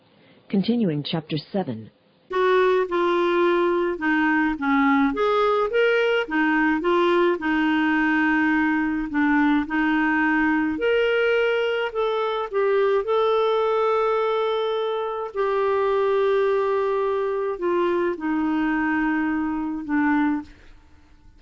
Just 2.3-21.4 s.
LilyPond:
\new Staff \with { instrumentName = "clarinet" } { \time 4/4 \tempo 4 = 106 fis'4 f'2 dis'4 | cis'4 gis'4 ais'4 dis'4 | f'4 dis'2. | d'4 dis'2 ais'4~ |
ais'4 a'4 g'4 a'4~ | a'2. g'4~ | g'2. f'4 | dis'2. d'4 | }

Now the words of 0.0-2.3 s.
Continuing chapter 7